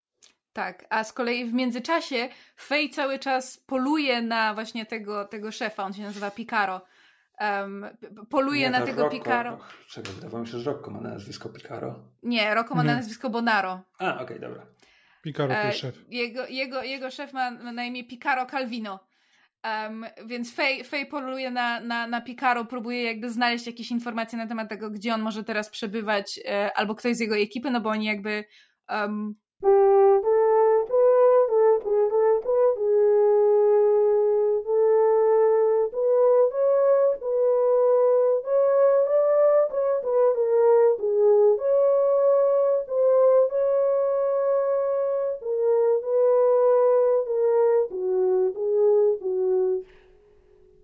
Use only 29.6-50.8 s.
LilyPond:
\new Staff \with { instrumentName = "horn" } { \time 4/4 \tempo 4 = 95 g'4 a'4 b'4 a'8 gis'8 | a'8 b'8 gis'2. | a'2 b'4 cis''4 | b'2 cis''4 d''4 |
cis''8 b'8 ais'4 gis'4 cis''4~ | cis''4 c''4 cis''2~ | cis''4 ais'4 b'2 | ais'4 fis'4 gis'4 fis'4 | }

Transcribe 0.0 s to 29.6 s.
Tak, a z kolei w międzyczasie Fej cały czas poluje na właśnie tego, tego szefa, on się nazywa Picaro. Um, poluje nie, na no, tego Rocco, Picaro. Czego? Wydawało mi się, że Rocco ma na nazwisko Picaro. Nie, Rocco ma na nazwisko Bonaro. A, okej, okay, dobra. Picaro to jest szef. Jego, jego, jego szef ma na imię Picaro Calvino. Um, więc Fej, Fej poluje na, na, na Picaro, próbuje jakby znaleźć jakieś informacje na temat tego, gdzie on może teraz przebywać, e, albo ktoś z jego ekipy, no bo oni jakby um,